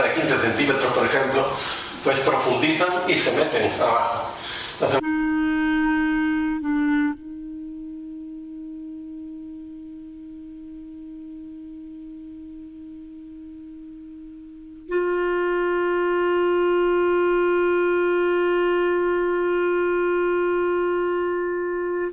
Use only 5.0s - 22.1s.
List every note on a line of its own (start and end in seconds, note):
5.00 6.60 D#4
6.60 7.13 D4
7.13 14.88 D#4
14.88 22.11 F4